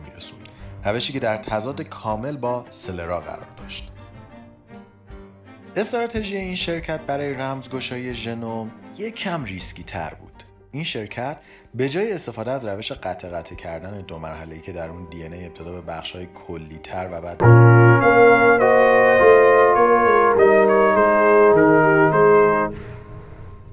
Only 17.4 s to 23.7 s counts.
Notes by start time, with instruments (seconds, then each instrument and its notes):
17.40 tuba A#2, trombone C#4, horn F4, trumpet A#4
18.00 tuba A#3, horn A#4, trumpet F5
18.57 trombone F#4, horn C5, trumpet D#5
19.19 tuba A3, trombone F4
19.74 tuba A#3, horn A#4, trumpet C#5
20.06 tuba G#3
20.36 tuba G3, trombone D#4, trumpet D#5
20.68 trumpet C#5
20.94 tuba G#3, horn G#4, trumpet C5
21.52 tuba D#3, trumpet A#4
21.82 horn G4
22.11 tuba G#3, horn G#4, trumpet C5